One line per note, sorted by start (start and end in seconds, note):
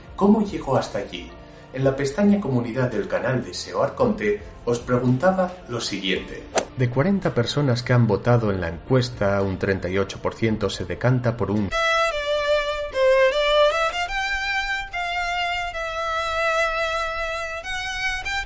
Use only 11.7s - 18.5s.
11.71 12.11 E5
12.11 12.91 D5
12.93 13.31 C5
13.31 13.71 D5
13.71 13.91 E5
13.92 14.08 F5
14.08 14.88 G5
14.92 15.73 F5
15.73 17.63 E5
17.63 18.23 F#5
18.25 18.45 G5